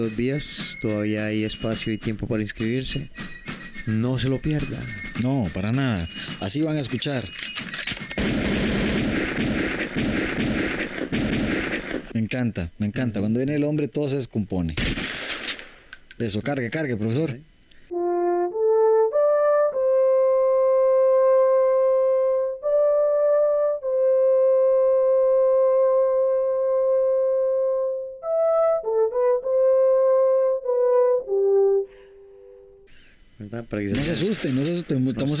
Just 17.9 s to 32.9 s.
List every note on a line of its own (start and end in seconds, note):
17.90 18.51 F4
18.51 19.11 A4
19.11 19.72 D5
19.73 22.61 C5
22.62 23.82 D5
23.82 28.21 C5
28.22 28.83 E5
28.83 29.11 A4
29.11 29.41 B4
29.43 30.64 C5
30.64 31.24 B4
31.26 31.87 G4